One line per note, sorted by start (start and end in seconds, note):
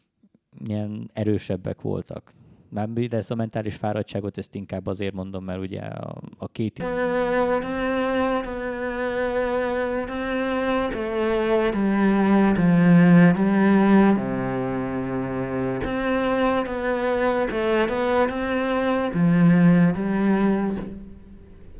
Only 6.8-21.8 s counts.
6.80 7.62 B3
7.62 8.44 C4
8.44 10.08 B3
10.08 10.90 C4
10.93 11.73 A3
11.73 12.55 G3
12.56 13.35 F3
13.35 14.16 G3
14.16 15.80 C3
15.84 16.66 C4
16.66 17.48 B3
17.50 17.88 A3
17.88 18.29 B3
18.29 19.11 C4
19.13 19.94 F3
19.94 20.76 G3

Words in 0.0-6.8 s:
ilyen erősebbek voltak. Már de ezt a mentális fáradtságot ezt inkább azért mondom, mert ugye a, a két